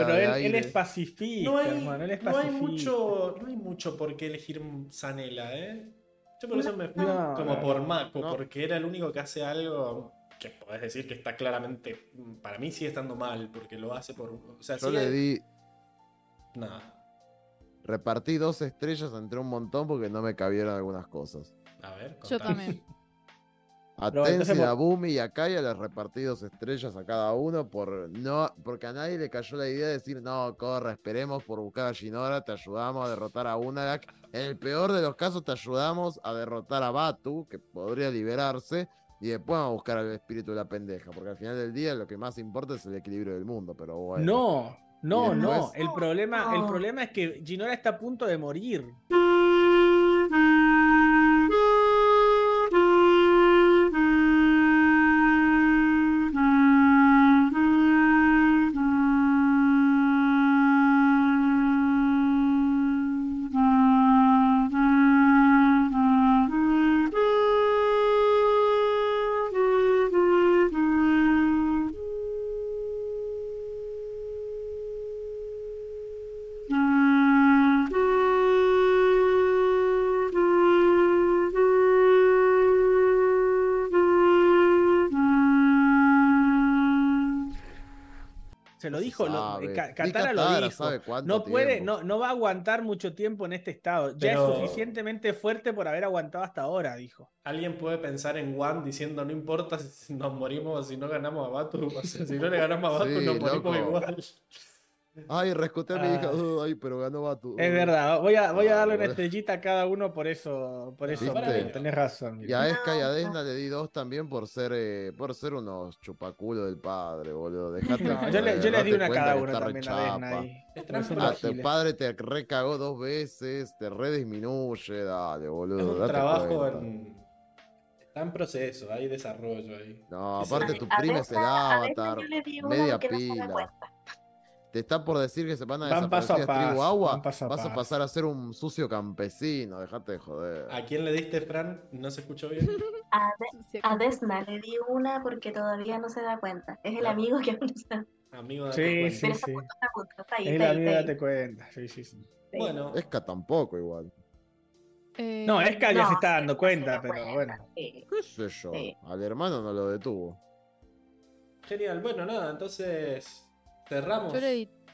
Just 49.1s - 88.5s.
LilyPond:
\new Staff \with { instrumentName = "clarinet" } { \time 4/4 \tempo 4 = 50 f'4 dis'4 gis'4 f'4 | dis'2 cis'4 dis'4 | cis'1 | c'4 cis'4 c'8 dis'8 gis'4~ |
gis'4 fis'8 f'8 dis'4 gis'4~ | gis'2. cis'4 | fis'2 f'4 fis'4~ | fis'4 f'4 cis'2 | }